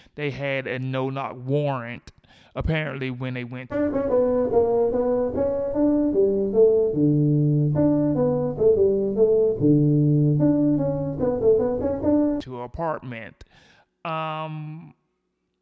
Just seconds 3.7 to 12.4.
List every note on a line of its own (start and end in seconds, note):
3.71 3.91 D4
3.92 4.09 C#4
4.09 4.50 B3
4.52 4.92 A#3
4.92 5.32 B3
5.35 5.74 C#4
5.74 6.13 D4
6.13 6.53 G3
6.53 6.93 A3
6.93 7.74 D3
7.75 8.15 D4
8.15 8.55 B3
8.58 8.75 A3
8.75 9.16 G3
9.16 9.56 A3
9.59 10.39 D3
10.39 10.77 D4
10.77 11.18 C#4
11.19 11.40 B3
11.41 11.59 A3
11.59 11.79 B3
11.81 12.01 C#4
12.03 12.41 D4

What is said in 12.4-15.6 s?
to an apartment. Um,